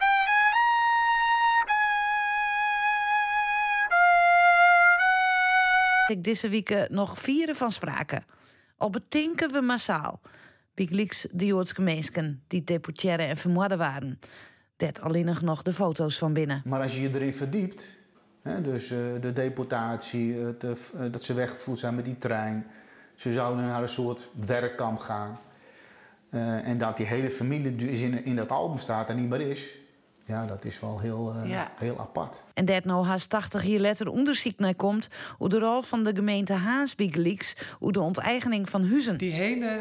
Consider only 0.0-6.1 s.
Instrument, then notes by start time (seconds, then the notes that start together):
trumpet
0.00 G5
0.26 G#5
0.52 A#5
1.67 G#5
3.90 F5
4.98 F#5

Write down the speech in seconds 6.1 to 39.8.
ik deze week nog vieren van sprake. Al betinken we massaal. Bigliks de Joodse meesken die deporteren en vermoorden waren. Dat alleen nog de foto's van binnen. Maar als je je erin verdiept, hè, dus eh, de deportatie, het, eh, dat ze weggevoerd zijn met die trein. Ze zouden naar een soort werkkamp gaan. Eh, en dat die hele familie dus in, in dat album staat en niet meer is. Ja, dat is wel heel, eh, Ja. heel apart. En dat nou haast 80 jaar later onderzoek naar komt... hoe de rol van de gemeente Haas Bigliks... hoe de onteigening van huizen. Die hele